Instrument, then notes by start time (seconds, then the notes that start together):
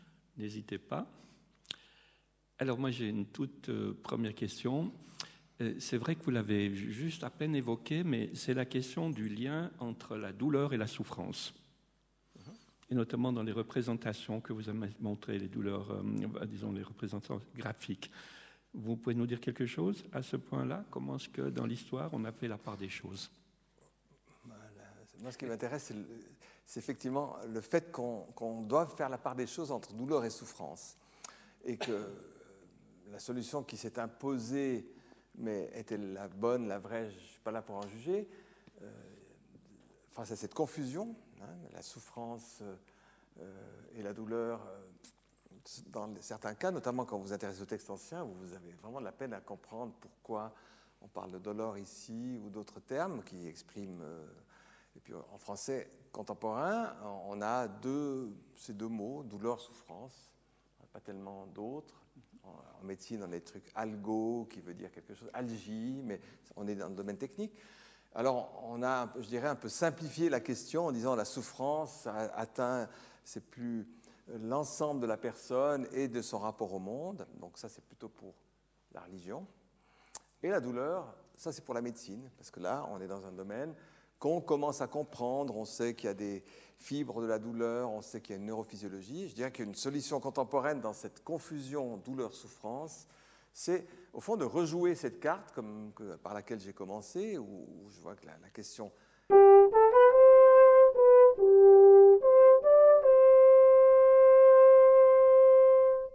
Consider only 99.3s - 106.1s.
horn
99.30 G4
99.72 A4
99.92 B4
100.11 C5
100.94 B4
101.38 G4
102.21 C5
102.62 D5
103.02 C5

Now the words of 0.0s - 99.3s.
N'hésitez pas. Alors moi j'ai une toute euh, première question. Euh, c'est vrai que vous l'avez juste à peine évoqué, mais c'est la question du lien entre la douleur et la souffrance. Uh-huh. Et notamment dans les représentations que vous avez montrées, les douleurs, euh, disons les représentations graphiques. Vous pouvez nous dire quelque chose à ce point-là? Comment est-ce que dans l'histoire on a fait la part des choses? Moi, ce qui m'intéresse, c'est effectivement le fait qu'on doive faire la part des choses entre douleur et souffrance. Et que la solution qui s'est imposée, mais était la bonne, la vraie, je ne suis pas là pour en juger, euh, face à cette confusion, hein, la souffrance euh, et la douleur, euh, dans certains cas, notamment quand vous vous intéressez au texte ancien, vous avez vraiment de la peine à comprendre pourquoi on parle de dolor ici ou d'autres termes qui expriment. et puis en français contemporain, on a ces deux mots, douleur, souffrance, pas tellement d'autres en médecine, on a des trucs algo, qui veut dire quelque chose, algie, mais on est dans le domaine technique. Alors, on a, je dirais, un peu simplifié la question en disant la souffrance atteint, c'est plus l'ensemble de la personne et de son rapport au monde. Donc ça, c'est plutôt pour la religion. Et la douleur, ça, c'est pour la médecine, parce que là, on est dans un domaine qu'on commence à comprendre. On sait qu'il y a des fibres de la douleur, on sait qu'il y a une neurophysiologie. Je dirais qu'une solution contemporaine dans cette confusion douleur-souffrance, c'est au fond de rejouer cette carte comme, par laquelle j'ai commencé, où, je vois que la, question